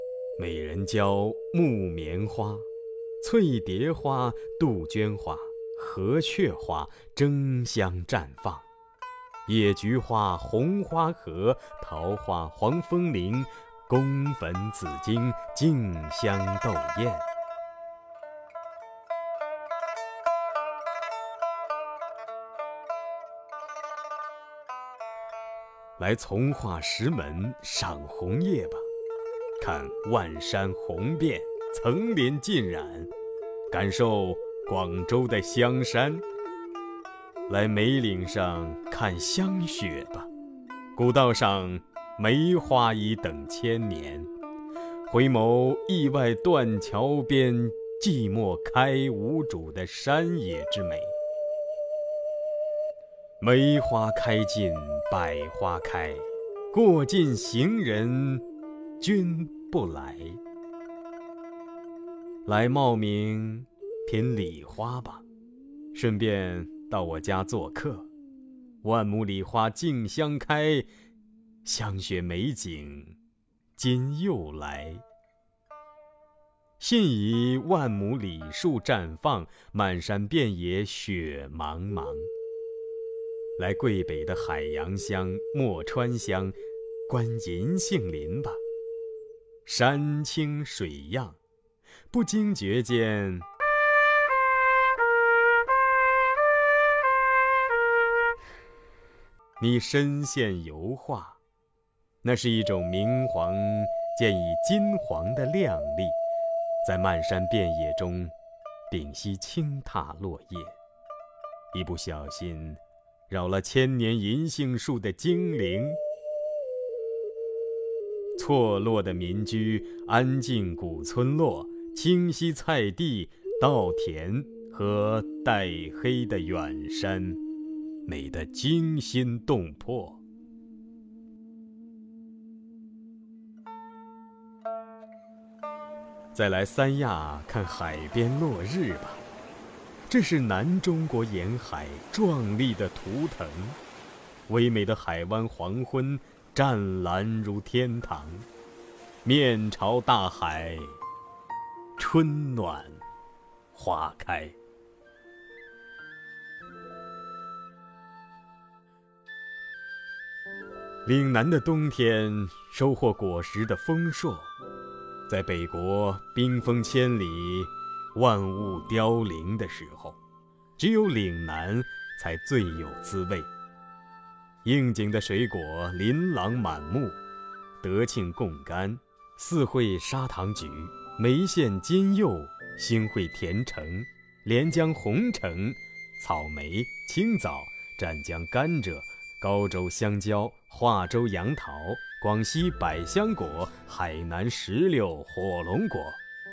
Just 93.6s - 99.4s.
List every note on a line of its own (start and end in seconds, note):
93.60 94.28 D5
94.28 94.97 C5
94.98 95.66 A#4
95.67 96.35 C5
96.35 97.02 D5
97.02 97.69 C5
97.69 98.37 A#4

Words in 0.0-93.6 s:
美人蕉、木棉花、翠蝶花、杜鹃花、河雀花争相绽放。野菊花、红花荷、桃花、黄风铃、宫粉紫荆竞相斗艳。来从化石门赏红叶吧，看万山红遍，层林尽染，感受广州的香山。来梅岭上看香雪吧，古道上梅花已等千年。回眸意外断桥边，寂寞开无主的山野之美。梅花开尽百花开，过尽行人君不来。来茂名品礼花吧，顺便到我家做客。万亩礼花竞相开，香雪美景。今又来，信以万亩李树绽放，满山遍野雪茫茫。来桂北的海洋乡、墨川乡，观银杏林吧。山清水漾，不经觉间，